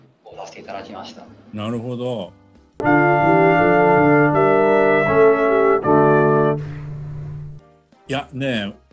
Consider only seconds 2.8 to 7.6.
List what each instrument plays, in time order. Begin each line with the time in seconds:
2.80 tuba D3, trombone D4, horn F4, trumpet F5
3.21 tuba E3, horn G4
3.56 tuba F3, horn A4
3.97 tuba D3
4.32 tuba G3, horn A#4, trumpet E5
5.07 tuba A3, trombone C#4, horn A4
5.47 horn G4
5.82 tuba D3, trombone A3, horn F#4, trumpet D5